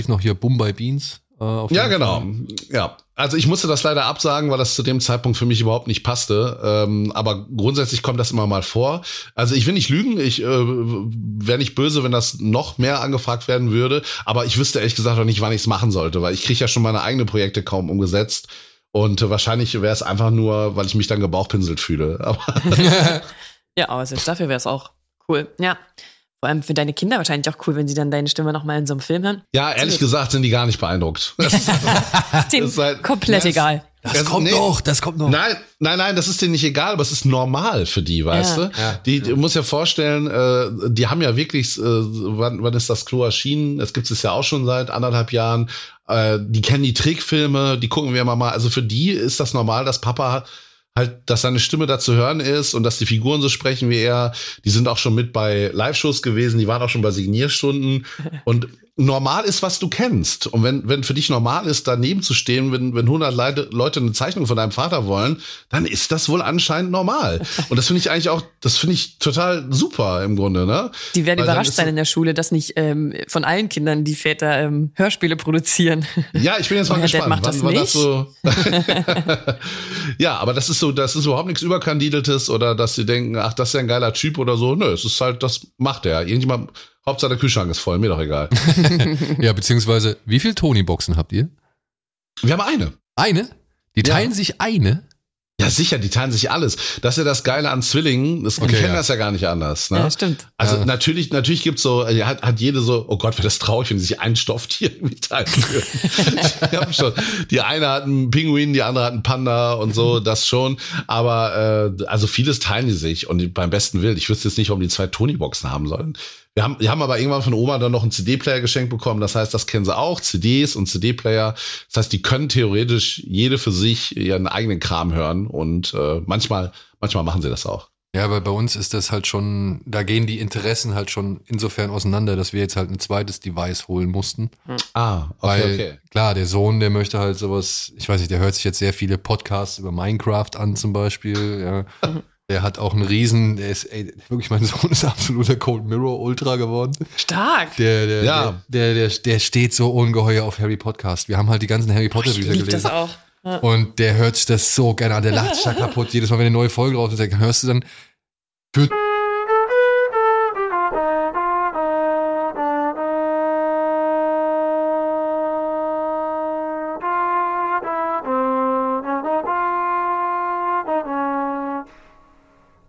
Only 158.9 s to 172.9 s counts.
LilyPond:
\new Staff \with { instrumentName = "trombone" } { \time 4/4 \tempo 4 = 148 gis'4. a'8 b'4 a'4 | g'8 f'8 dis'4 f'4 dis'4~ | dis'4 d'4 dis'2~ | dis'1~ |
dis'1 | f'2 e'4 c'4~ | c'4 cis'8 dis'8 f'2~ | f'4. dis'8 cis'2 | }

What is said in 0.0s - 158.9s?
lief noch hier Bombay Beans. Äh, ja, genau. Fall. Ja, also ich musste das leider absagen, weil das zu dem Zeitpunkt für mich überhaupt nicht passte. Ähm, aber grundsätzlich kommt das immer mal vor. Also ich will nicht lügen, ich äh, wäre nicht böse, wenn das noch mehr angefragt werden würde. Aber ich wüsste ehrlich gesagt auch nicht, wann ich es machen sollte, weil ich kriege ja schon meine eigenen Projekte kaum umgesetzt. Und äh, wahrscheinlich wäre es einfach nur, weil ich mich dann gebauchpinselt fühle. Aber ja, aber selbst dafür wäre es auch cool. Ja. Vor allem für deine Kinder wahrscheinlich auch cool, wenn sie dann deine Stimme nochmal in so einem Film hören. Ja, ehrlich gesagt sind die gar nicht beeindruckt. Das ist, das ist denen ist halt, komplett das, egal. Das, das kommt nee, noch, das kommt noch. Nein, nein, nein, das ist denen nicht egal, aber es ist normal für die, weißt ja. du? Ja, die, ja. du musst ja vorstellen, äh, die haben ja wirklich, äh, wann, wann ist das Klo erschienen? Das gibt es ja auch schon seit anderthalb Jahren. Äh, die kennen die Trickfilme, die gucken wir immer mal. Also für die ist das normal, dass Papa halt, dass seine Stimme da zu hören ist und dass die Figuren so sprechen wie er. Die sind auch schon mit bei Live-Shows gewesen, die waren auch schon bei Signierstunden. Und normal ist, was du kennst. Und wenn, wenn für dich normal ist, daneben zu stehen, wenn, wenn 100 Leute, Leute eine Zeichnung von deinem Vater wollen, dann ist das wohl anscheinend normal. Und das finde ich eigentlich auch, das finde ich total super im Grunde, ne? Die werden Weil überrascht sein in der Schule, dass nicht ähm, von allen Kindern die Väter ähm, Hörspiele produzieren. Ja, ich bin jetzt mal gespannt. Macht das wann, nicht? Wann das so ja, aber das ist so, das ist überhaupt nichts Überkandideltes oder dass sie denken, ach, das ist ja ein geiler Typ oder so. Nö, es ist halt, das macht er. Irgendjemand Hauptsache der Kühlschrank ist voll, mir doch egal. ja, beziehungsweise, wie viele Tony-Boxen habt ihr? Wir haben eine. Eine? Die teilen ja. sich eine? Ja, sicher, die teilen sich alles. Das ist ja das Geile an Zwillingen. Das, okay, die kennen ja. das ja gar nicht anders. Ne? Ja, stimmt. Also ja. natürlich, natürlich gibt's so, hat, hat jede so, oh Gott, wäre das traurig, wenn sie sich ein Stofftier irgendwie teilen würden. schon. Die eine hat einen Pinguin, die andere hat einen Panda und so, das schon. Aber äh, also vieles teilen die sich. Und beim besten Willen, ich wüsste jetzt nicht, warum die zwei Tony-Boxen haben sollen. Wir haben, wir haben aber irgendwann von Oma dann noch einen CD-Player geschenkt bekommen. Das heißt, das kennen sie auch, CDs und CD-Player. Das heißt, die können theoretisch jede für sich ihren eigenen Kram hören und äh, manchmal, manchmal machen sie das auch. Ja, aber bei uns ist das halt schon, da gehen die Interessen halt schon insofern auseinander, dass wir jetzt halt ein zweites Device holen mussten. Ah, okay, Weil, okay. Klar, der Sohn, der möchte halt sowas, ich weiß nicht, der hört sich jetzt sehr viele Podcasts über Minecraft an zum Beispiel, ja. Der hat auch einen Riesen, der ist, ey, wirklich, mein Sohn ist absoluter Cold Mirror Ultra geworden. Stark. Der, der, ja. der, der, der, der steht so ungeheuer auf Harry Podcast. Wir haben halt die ganzen Harry Potter Bücher gelesen. das auch. Ja. Und der hört sich das so gerne an, der lacht sich da kaputt. Jedes Mal, wenn eine neue Folge raus ist, dann hörst du dann, Tür